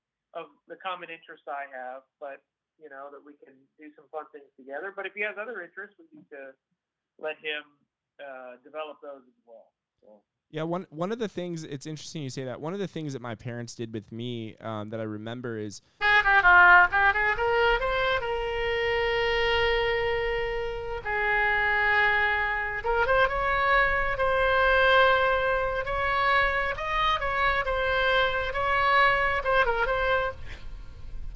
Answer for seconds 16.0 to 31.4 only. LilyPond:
\new Staff \with { instrumentName = "oboe" } { \time 4/4 \tempo 4 = 134 gis'8 g'8 f'4 g'8 gis'8 ais'4 | c''4 ais'2.~ | ais'2.~ ais'16 gis'8.~ | gis'2.~ gis'16 ais'8 c''16~ |
c''16 cis''2 c''4.~ c''16~ | c''2 cis''2 | dis''4 cis''4 c''2 | cis''2 c''8 ais'8 c''4 | }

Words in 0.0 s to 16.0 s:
of the common interests I have, but you know that we can do some fun things together. But if he has other interests, we need to let him uh, develop those as well. So. Yeah, one one of the things it's interesting you say that. One of the things that my parents did with me um, that I remember is,